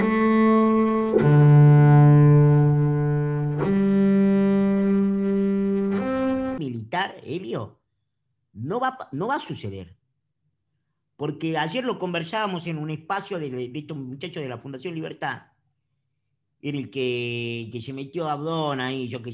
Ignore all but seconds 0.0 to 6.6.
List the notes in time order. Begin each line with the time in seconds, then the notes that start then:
0.00 A3
1.21 D3
3.63 G3
5.98 C4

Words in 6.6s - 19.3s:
militar, Helio, no va, no va a suceder. Porque ayer lo conversábamos en un espacio de, estos muchachos de la Fundación Libertad, en el que, se metió Abdón ahí, yo qué